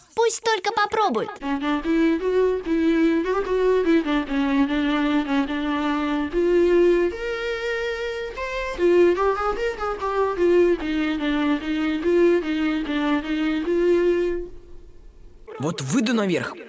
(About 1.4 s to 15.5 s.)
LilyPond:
\new Staff \with { instrumentName = "viola" } { \time 4/4 \tempo 4 = 147 cis'8 d'8 e'4 fis'4 e'4~ | e'8 fis'16 g'16 fis'4 e'8 d'8 cis'4 | d'4. cis'8 d'2 | f'2 ais'2~ |
ais'4 c''4 f'4 g'8 gis'8 | ais'8 gis'8 g'4 f'4 dis'4 | d'4 dis'4 f'4 dis'4 | d'4 dis'4 f'2 | }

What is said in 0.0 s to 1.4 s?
Пусть только попробует.